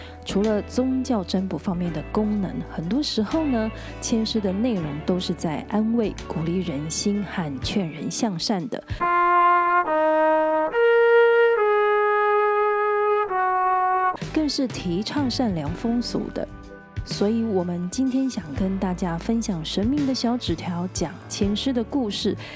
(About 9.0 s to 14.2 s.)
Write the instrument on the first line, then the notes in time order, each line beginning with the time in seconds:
trombone
9.00 F4
9.85 D#4
10.71 A#4
11.56 G#4
13.28 F#4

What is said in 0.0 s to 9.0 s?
除了宗教占卜方面的功能，很多时候呢，签诗的内容都是在安慰、鼓励人心和劝人向善的，